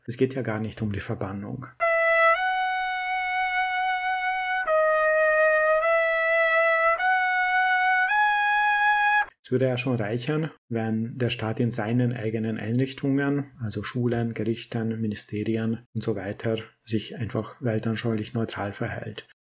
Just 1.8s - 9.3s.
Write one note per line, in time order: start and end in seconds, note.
1.80 2.35 E5
2.35 4.65 F#5
4.66 5.81 D#5
5.81 6.96 E5
6.98 8.08 F#5
8.08 9.23 G#5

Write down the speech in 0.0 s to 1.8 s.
Es geht ja gar nicht um die Verbannung.